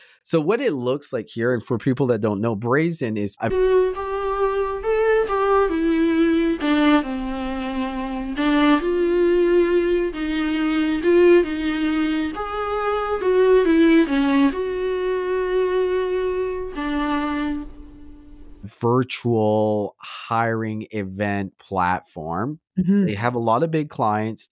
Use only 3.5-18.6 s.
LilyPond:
\new Staff \with { instrumentName = "viola" } { \time 4/4 \tempo 4 = 136 fis'4 g'2 a'4 | g'4 e'2 d'4 | c'2. d'4 | f'2. dis'4~ |
dis'4 f'4 dis'2 | gis'2 fis'4 e'4 | cis'4 fis'2.~ | fis'2 d'2 | }